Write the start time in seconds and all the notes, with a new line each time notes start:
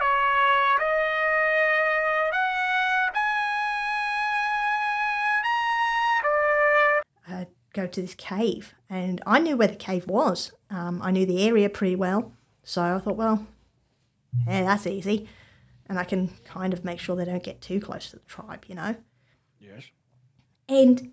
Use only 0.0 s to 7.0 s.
0.00 C#5
0.78 D#5
2.31 F#5
3.13 G#5
5.43 A#5
6.23 D5